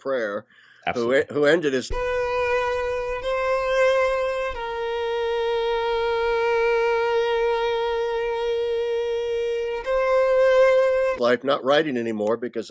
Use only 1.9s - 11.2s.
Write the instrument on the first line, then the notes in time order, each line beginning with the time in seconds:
violin
1.91 B4
3.22 C5
4.54 A#4
9.84 C5